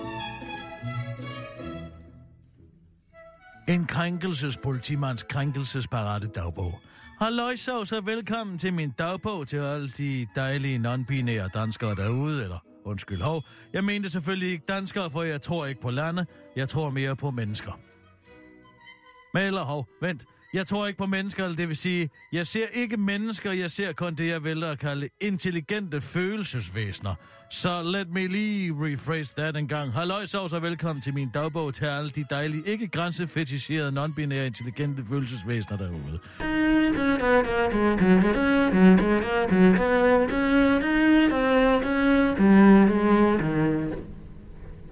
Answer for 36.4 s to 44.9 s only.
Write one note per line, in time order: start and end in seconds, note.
36.40 36.92 D#4
36.96 37.19 C#4
37.19 37.44 B3
37.44 37.70 A#3
37.71 37.97 G#3
37.99 38.21 F#3
38.21 38.34 G#3
38.34 38.72 C#4
38.72 38.97 F#3
39.00 39.22 G#3
39.22 39.48 A#3
39.50 39.76 F#3
39.76 40.28 B3
40.29 40.81 C#4
40.81 41.30 D#4
41.30 41.81 C4
41.82 42.34 C#4
42.38 42.87 G3
42.87 43.39 G#3
43.39 43.91 D#3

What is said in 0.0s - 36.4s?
En krænkelsespolitimands krænkelsesparate dagbog. Halløj så, så velkommen til min dagbog til alle de dejlige non-binære danskere derude, eller undskyld hov. Jeg mente selvfølgelig ikke danskere, for jeg tror ikke på lande, jeg tror mere på mennesker. Men eller hov, vent. Jeg tror ikke på mennesker, det vil sige, jeg ser ikke mennesker, jeg ser kun det, jeg vælger at kalde intelligente følelsesvæsener. Så let me lige rephrase that en gang. Halløj så, og velkommen til min dagbog til alle de dejlige, ikke grænsefetischerede, non-binære, intelligente følelsesvæsener derude.